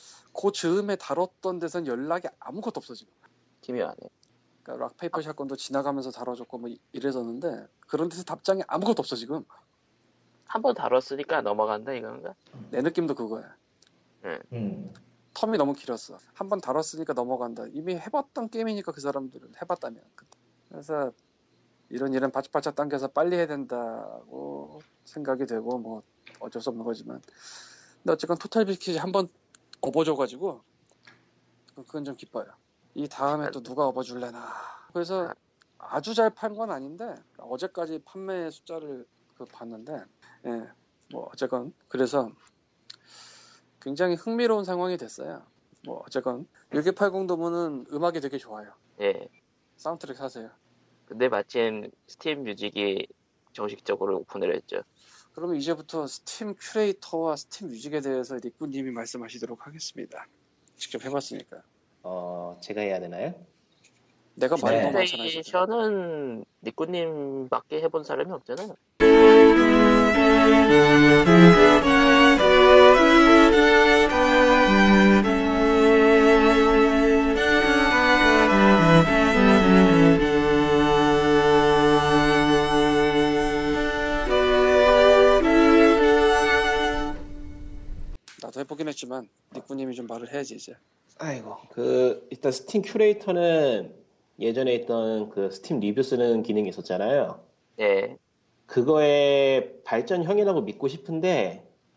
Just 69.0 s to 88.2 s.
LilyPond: <<
  \new Staff \with { instrumentName = "violin" } { \time 4/4 \tempo 4 = 106 a'4 e''2 fis''4 | e''4 fis''4 d''4 e''4 | fis''4 g''2 e''4~ | e''2~ e''8. fis''4~ fis''16~ |
fis''8. e''2. fis''16~ | fis''1~ | fis''2. d''4~ | d''4 e''4 fis''2 | }
  \new Staff \with { instrumentName = "violin" } { \time 4/4 e'2 a'2 | gis'4 cis''4 b'4. a'8~ | a'4 b'2 a'4~ | a'2.~ a'8. b'16~ |
b'4.~ b'16 a'2~ a'16~ | a'1~ | a'2. b'4~ | b'4 a'2. | }
  \new Staff \with { instrumentName = "viola" } { \time 4/4 cis'4 b4 cis'4 d'4 | e'8 d'8 cis'4 fis'4 e'4 | d'2. cis'4~ | cis'2~ cis'8. d'4~ d'16~ |
d'4.~ d'16 cis'8 b8 cis'4 d'16~ | d'1~ | d'2. fis'4 | g'4 e'4 d'2 | }
  \new Staff \with { instrumentName = "cello" } { \time 4/4 a4 gis4 a4 d4 | f8 b8 ais4 b4 cis'4 | d'4 b4 g4 a4~ | a2~ a8. d'8 cis'8 b16~ |
b16 a8 g8 e8 a8 g8 fis8 e8 d16~ | d1~ | d2 d'4 b4~ | b4 cis'4 d'2 | }
>>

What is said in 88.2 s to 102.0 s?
나도 해보긴 했지만 니꾸님이 좀 말을 해야지 이제. 아이고. 그, 일단 스팀 큐레이터는 예전에 있던 그 스팀 리뷰 쓰는 기능이 있었잖아요. 예. 그거의 발전형이라고 믿고 싶은데